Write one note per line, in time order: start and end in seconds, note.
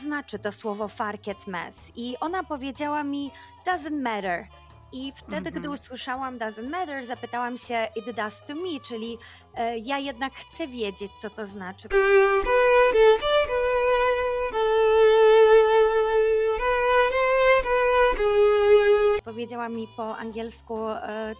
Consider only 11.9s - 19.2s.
11.91 12.43 G4
12.45 12.92 B4
12.92 13.19 A4
13.21 13.47 D5
13.47 14.51 B4
14.51 16.58 A4
16.58 17.10 B4
17.10 17.62 C5
17.63 18.15 B4
18.17 19.19 G#4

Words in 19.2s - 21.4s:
Powiedziała mi po angielsku, e,